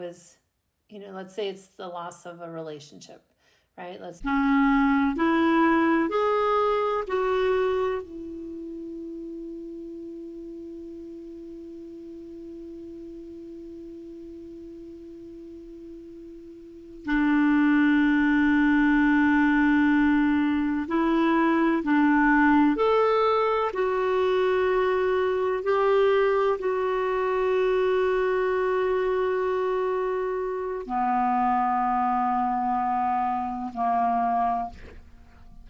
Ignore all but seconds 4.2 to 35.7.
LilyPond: \new Staff \with { instrumentName = "clarinet" } { \time 4/4 \tempo 4 = 63 cis'4 e'4 gis'4 fis'4 | e'1~ | e'1~ | e'4. d'2~ d'8~ |
d'4. e'4 d'4 a'8~ | a'8 fis'2 g'4 fis'8~ | fis'1 | b2. ais4 | }